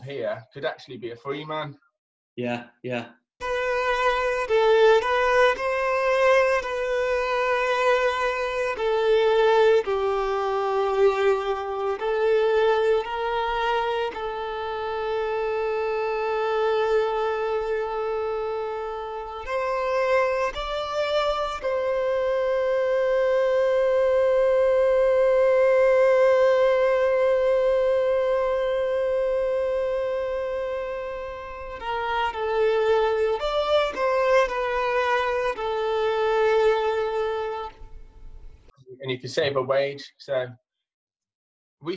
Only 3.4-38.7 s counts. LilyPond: \new Staff \with { instrumentName = "violin" } { \time 4/4 \tempo 4 = 56 b'4 a'8 b'8 c''4 b'4~ | b'4 a'4 g'2 | a'4 ais'4 a'2~ | a'2. c''4 |
d''4 c''2.~ | c''1~ | c''2~ c''8 ais'8 a'4 | d''8 c''8 b'4 a'2 | }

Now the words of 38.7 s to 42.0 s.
And you can save a wage. So we